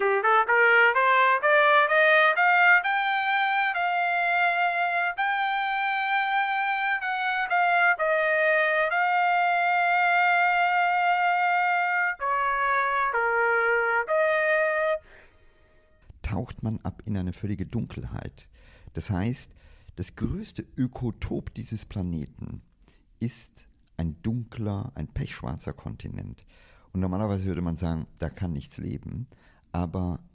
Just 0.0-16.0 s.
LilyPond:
\new Staff \with { instrumentName = "trumpet" } { \time 4/4 \tempo 4 = 128 g'8 a'8 ais'4 c''4 d''4 | dis''4 f''4 g''2 | f''2. g''4~ | g''2. fis''4 |
f''4 dis''2 f''4~ | f''1~ | f''2 cis''2 | ais'2 dis''2 | }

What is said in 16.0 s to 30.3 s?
taucht man ab in eine völlige Dunkelheit. Das heißt, das größte Ökotop dieses Planeten ist ein dunkler, ein pechschwarzer Kontinent. Und normalerweise würde man sagen, da kann nichts leben. Aber